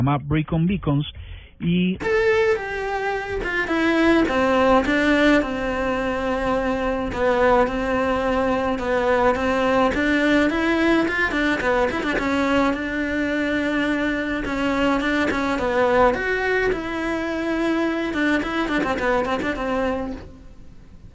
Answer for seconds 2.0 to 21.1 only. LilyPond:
\new Staff \with { instrumentName = "cello" } { \time 4/4 \tempo 4 = 106 a'4 g'4. f'8 e'4 | c'4 d'4 c'2~ | c'4 b4 c'2 | b4 c'4 d'4 e'4 |
f'8 d'8 b8 e'16 d'16 cis'4 d'4~ | d'2 cis'4 d'8 cis'8 | b4 fis'4 e'2~ | e'8 d'8 e'8 d'16 c'16 b8 c'16 d'16 c'4 | }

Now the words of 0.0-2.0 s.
llama Brecon Beacons y